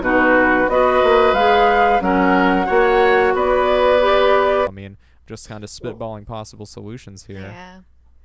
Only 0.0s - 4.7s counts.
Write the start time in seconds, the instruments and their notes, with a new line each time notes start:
0.00 bassoon B2, clarinet D#4, oboe F#4, flute B4
0.68 bassoon B3, clarinet F#4, oboe B4, flute D#5
1.03 bassoon A#3
1.33 bassoon G#3, clarinet G#4, flute F5
1.99 bassoon F#3, clarinet C#4, oboe A#4, flute F#5
2.65 bassoon A#3, clarinet F#4, oboe C#5
3.34 bassoon B3, oboe B4, flute D5
4.00 clarinet G4